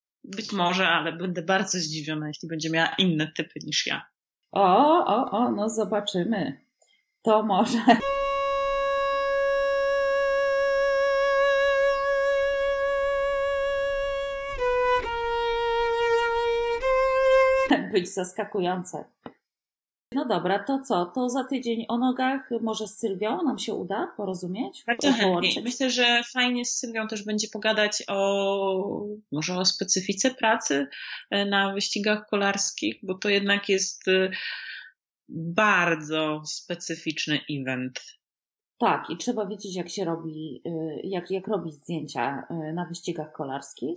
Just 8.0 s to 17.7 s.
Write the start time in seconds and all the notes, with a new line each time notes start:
8.00 C#5
14.58 B4
15.03 A#4
16.80 C5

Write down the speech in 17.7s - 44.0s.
być zaskakujące. No dobra, to co? To za tydzień o nogach może z Sylwią nam się uda porozumieć? Bardzo chętnie. Myślę, że fajnie z Sylwią też będzie pogadać o może o specyfice pracy e, na wyścigach kolarskich, bo to jednak jest e, bardzo specyficzny event. Tak, i trzeba wiedzieć, jak się robi, y, jak, jak robić zdjęcia y, na wyścigach kolarskich.